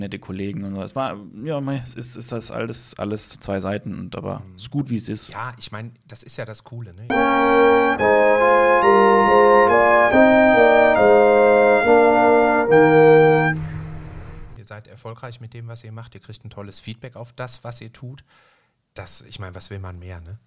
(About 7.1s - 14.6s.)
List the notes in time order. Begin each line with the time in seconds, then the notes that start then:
7.10 A#3 C#4 A#4 G5
7.98 G#3 D#4 C5 G#5
8.40 F4
8.82 G3 A#4 A#5
9.25 G#3 C5
9.67 A#3 D5 G#5
10.11 C4 D#4 D#5 G5
10.54 A#3 D5
10.95 G#3 C5 F5
11.83 A#3 D4 A#4
12.67 D#3 A#3 G5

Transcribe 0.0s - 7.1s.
nette Kollegen und so. Es war ja, es ist, ist das alles alles zwei Seiten und aber mhm. ist gut wie es ist. Ja, ich meine, das ist ja das Coole, ne?